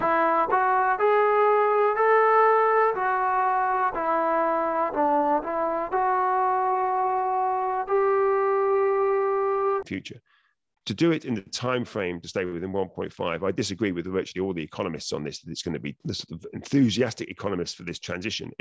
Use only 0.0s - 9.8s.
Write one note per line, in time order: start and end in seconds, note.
0.00 0.48 E4
0.51 0.98 F#4
0.98 1.95 G#4
1.95 2.94 A4
2.94 3.93 F#4
3.94 4.92 E4
4.93 5.42 D4
5.43 5.91 E4
5.91 7.87 F#4
7.87 9.83 G4